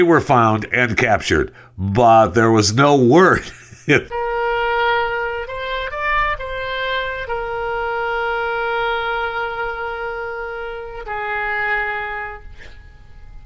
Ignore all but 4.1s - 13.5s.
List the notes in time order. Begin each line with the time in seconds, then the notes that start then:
4.10 A#4
5.47 C5
5.90 D5
6.38 C5
7.27 A#4
11.06 G#4